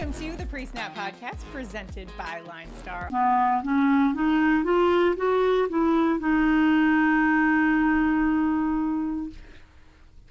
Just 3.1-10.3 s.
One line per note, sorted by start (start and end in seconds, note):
3.10 3.62 B3
3.62 4.14 C#4
4.14 4.63 D#4
4.63 5.15 F4
5.16 5.68 F#4
5.69 6.19 E4
6.19 9.29 D#4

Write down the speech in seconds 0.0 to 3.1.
Welcome to the Pre Snap Podcast presented by LineStar.